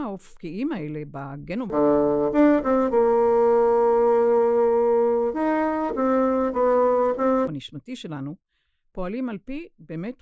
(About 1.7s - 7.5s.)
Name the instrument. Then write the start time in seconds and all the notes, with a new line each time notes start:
bassoon
1.70 D3
2.32 D4
2.63 C4
2.90 A#3
5.33 D#4
5.95 C4
6.53 B3
7.17 C4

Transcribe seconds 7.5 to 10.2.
הנשמתי שלנו פועלים על פי באמת